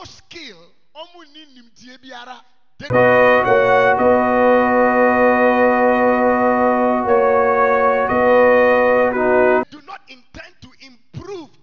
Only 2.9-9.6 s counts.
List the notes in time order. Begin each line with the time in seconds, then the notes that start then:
2.90 B3 F#4 B4 D#5
3.44 A#3 C#5 F#5
3.97 B3 B4 D#5
7.04 A#3 C#5
8.08 B3 B4 D#5
9.11 D#4 F#4 B4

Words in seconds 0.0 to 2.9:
skill. ɔmo nni nimdie biara They